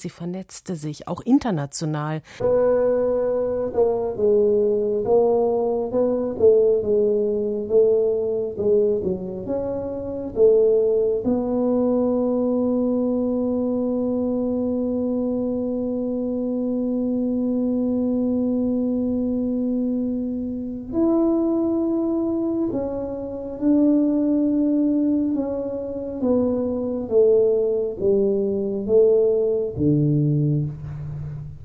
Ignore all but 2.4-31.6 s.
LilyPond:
\new Staff \with { instrumentName = "tuba" } { \time 4/4 \tempo 4 = 68 b4. ais8 gis4 ais4 | b8 a8 gis4 a4 gis8 fis8 | cis'4 a4 b2~ | b1~ |
b1~ | b4 e'2 cis'4 | d'2 cis'4 b4 | a4 g4 a4 d4 | }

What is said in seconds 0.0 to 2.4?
Sie vernetzte sich, auch international.